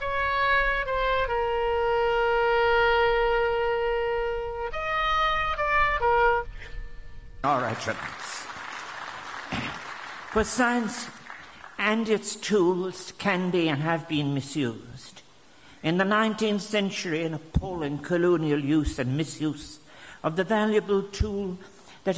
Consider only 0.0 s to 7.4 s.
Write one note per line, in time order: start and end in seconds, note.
0.00 0.86 C#5
0.86 1.28 C5
1.28 4.70 A#4
4.72 5.57 D#5
5.57 6.00 D5
6.00 6.43 A#4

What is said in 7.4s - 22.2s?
origins. For science and its tools can be and have been misused. In the 19th century, an appalling colonial use and misuse of the valuable tool that